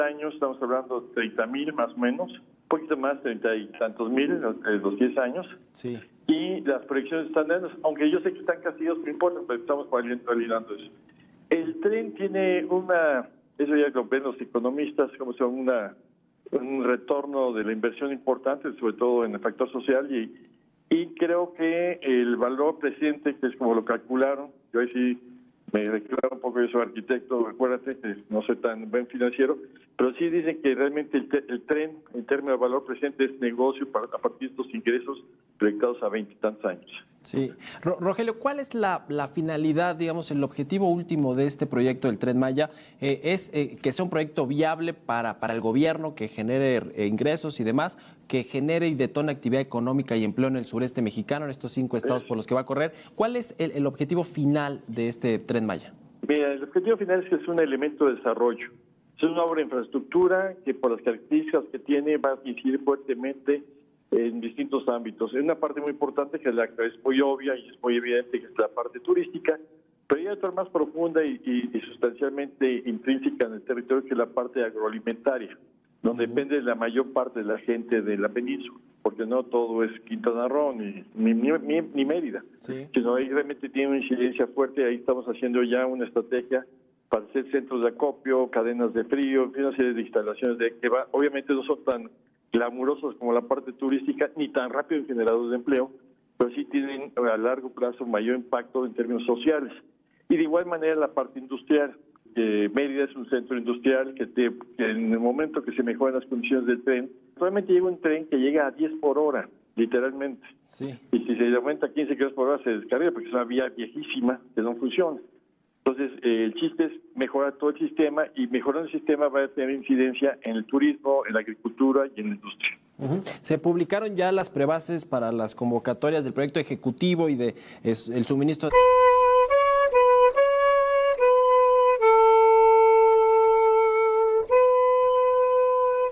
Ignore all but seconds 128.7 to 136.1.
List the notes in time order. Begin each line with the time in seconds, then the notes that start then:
128.71 B4
129.48 C#5
129.91 B4
130.34 C#5
131.17 B4
131.98 A4
134.49 B4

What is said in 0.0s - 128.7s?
años, estamos hablando de 30 mil más o menos, poquito más, 30 y tantos mil, los, eh, los 10 años. Sí. Y las proyecciones están dando, aunque yo sé que están castigados, no importa, pero estamos valid- validando eso. El tren tiene una, eso ya lo ven los economistas, como son una, un retorno de la inversión importante, sobre todo en el factor social, y, y creo que el valor presente, que es como lo calcularon, yo ahí sí me declaro un poco, yo soy arquitecto, acuérdate, que no soy tan buen financiero, pero sí dicen que realmente el, el tren, en términos de valor presente, es negocio para, a partir de estos ingresos proyectados a veintitantos años. Sí. Ro- Rogelio, ¿cuál es la, la finalidad, digamos, el objetivo último de este proyecto del Tren Maya? Eh, ¿Es eh, que sea un proyecto viable para, para el gobierno, que genere eh, ingresos y demás, que genere y detone actividad económica y empleo en el sureste mexicano, en estos cinco estados por los que va a correr? ¿Cuál es el, el objetivo final de este Tren Maya? Mira, el objetivo final es que es un elemento de desarrollo. Es una obra de infraestructura que por las características que tiene va a incidir fuertemente en distintos ámbitos. Es una parte muy importante que es la que es muy obvia y es muy evidente que es la parte turística, pero hay otra más profunda y, y- y sustancialmente intrínseca en el territorio que es la parte agroalimentaria, donde depende la mayor parte de la gente de la península, porque no todo es Quintana Roo ni, ni, ni- ni Mérida Sí. sino ahí realmente tiene una incidencia fuerte. Ahí estamos haciendo ya una estrategia para hacer centros de acopio, cadenas de frío, en una serie de instalaciones de que va, obviamente no son tan glamurosos como la parte turística, ni tan rápido en generadores de empleo, pero sí tienen a largo plazo mayor impacto en términos sociales. Y de igual manera la parte industrial. que Mérida es un centro industrial que, te- que en el momento que se mejoran las condiciones del tren, solamente llega un tren que llega a 10 por hora, literalmente. Sí. Y si se aumenta a 15 kilómetros por hora, se descarga porque es una vía viejísima que no funciona. Entonces, eh, el chiste es mejorar todo el sistema y mejorando el sistema va a tener incidencia en el turismo, en la agricultura y en la industria. Se publicaron ya las prebases para las convocatorias del proyecto ejecutivo y de es, el suministro